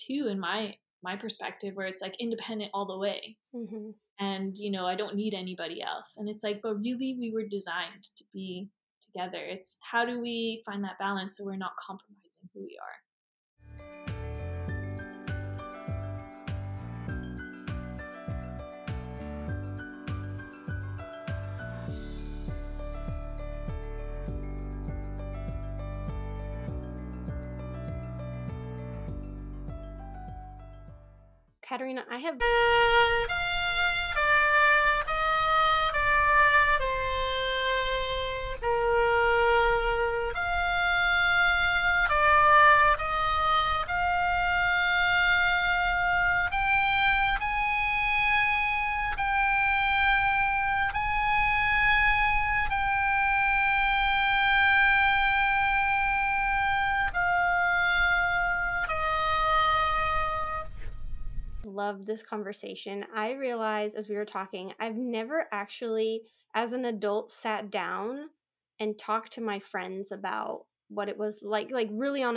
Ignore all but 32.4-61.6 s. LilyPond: \new Staff \with { instrumentName = "oboe" } { \time 4/4 \tempo 4 = 68 ais'4 f''4 d''4 dis''4 | d''4 c''2 ais'4~ | ais'4 f''2 d''4 | dis''4 f''2. |
g''4 gis''2 g''4~ | g''4 gis''2 g''4~ | g''1 | f''2 dis''2 | }